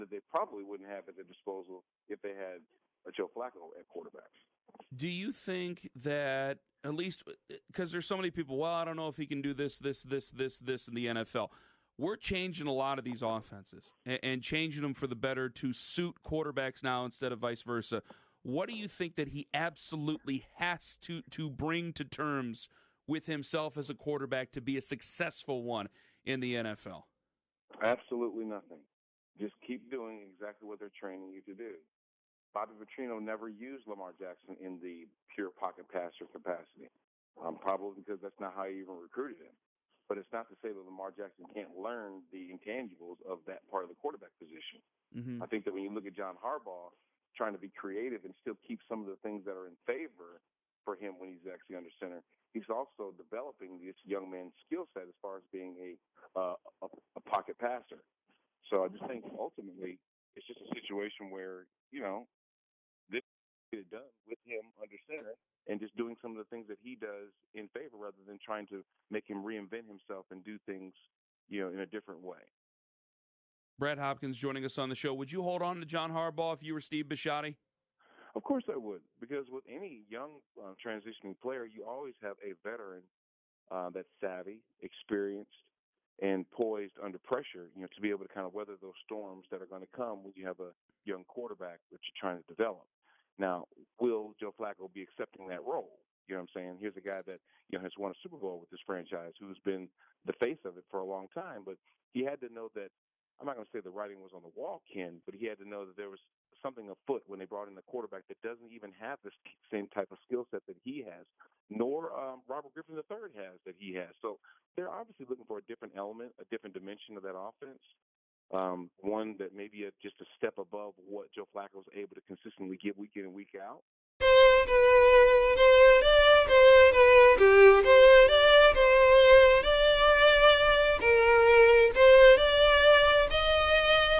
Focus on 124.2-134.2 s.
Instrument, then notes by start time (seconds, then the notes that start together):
violin
124.20 C5
124.66 B4
125.56 C5
126.01 D5
126.48 C5
126.92 B4
127.38 G4
127.84 C5
128.28 D5
128.74 C5
129.63 D5
131.00 A#4
131.95 C5
132.37 D5
133.30 D#5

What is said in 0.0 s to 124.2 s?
that they probably wouldn't have at their disposal if they had a Joe Flacco at quarterback. Do you think that at least because there's so many people? Well, I don't know if he can do this, this, this, this, this in the NFL. We're changing a lot of these offenses and, and changing them for the better to suit quarterbacks now instead of vice versa. What do you think that he absolutely has to to bring to terms with himself as a quarterback to be a successful one in the NFL? Absolutely nothing. Just keep doing exactly what they're training you to do. Bobby Petrino never used Lamar Jackson in the pure pocket passer capacity, um, probably because that's not how he even recruited him. But it's not to say that Lamar Jackson can't learn the intangibles of that part of the quarterback position. Mm-hmm. I think that when you look at John Harbaugh trying to be creative and still keep some of the things that are in favor for him when he's actually under center, he's also developing this young man's skill set as far as being a, uh, a a pocket passer. So I just think ultimately it's just a situation where you know this get it done with him under center and just doing some of the things that he does in favor rather than trying to make him reinvent himself and do things you know in a different way. Brad Hopkins joining us on the show. Would you hold on to John Harbaugh if you were Steve Bisciotti? Of course I would, because with any young uh, transitioning player, you always have a veteran uh, that's savvy, experienced, and poised under pressure. You know, to be able to kind of weather those storms that are going to come when you have a young quarterback that you're trying to develop. Now, will Joe Flacco be accepting that role? You know what I'm saying? Here's a guy that you know has won a Super Bowl with this franchise, who's been the face of it for a long time, but he had to know that I'm not going to say the writing was on the wall, Ken, but he had to know that there was something afoot when they brought in the quarterback that doesn't even have the same type of skill set that he has, nor um, Robert Griffin III has that he has. So they're obviously looking for a different element, a different dimension of that offense. Um, one that maybe a, just a step above what Joe Flacco was able to consistently give week in and week out.